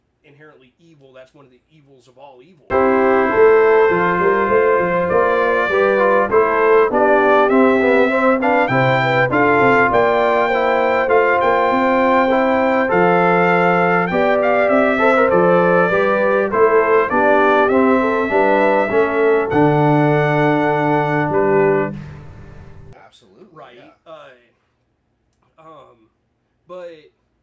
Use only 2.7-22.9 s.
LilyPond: <<
  \new Staff \with { instrumentName = "trumpet" } { \time 4/4 \tempo 4 = 100 c''1 | d''2 c''4 d''4 | e''4. f''8 g''4 f''4 | g''2 f''8 g''4.~ |
g''4 f''2 g''8 f''8 | e''4 d''2 c''4 | d''4 e''2. | fis''2. b'4 | }
  \new Staff \with { instrumentName = "horn" } { \time 4/4 g'4 a'4. ais'8 c''4~ | c''4 b'4 a'4 g'4~ | g'4 c''8 b'8 c''8 b'8 a'4 | d''4 c''2.~ |
c''2. d''4~ | d''8 c''4. b'4 a'4 | g'4. a'8 b'4 a'4~ | a'2. g'4 | }
  \new Staff \with { instrumentName = "trombone" } { \time 4/4 e'2 f'2~ | f'4 g'8 f'8 e'4 d'4 | c'8 b8 c'8 d'8 e'4 f'4~ | f'4 e'4 f'2 |
e'4 a'2 g'4~ | g'8 a'16 ais'16 a'4 g'4 e'4 | d'4 c'4 d'4 cis'4 | d'1 | }
  \new Staff \with { instrumentName = "tuba" } { \time 4/4 c'4 a4 f8 g8 a8 f8 | ais4 g4 a4 b4 | c'2 c4 d'8 c'8 | ais2 a8 ais8 c'4~ |
c'4 f2 b4 | c'4 f4 g4 a4 | b4 c'4 g4 a4 | d2. g4 | }
>>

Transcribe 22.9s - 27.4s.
Absolutely. Right. Yeah. Uh, um, but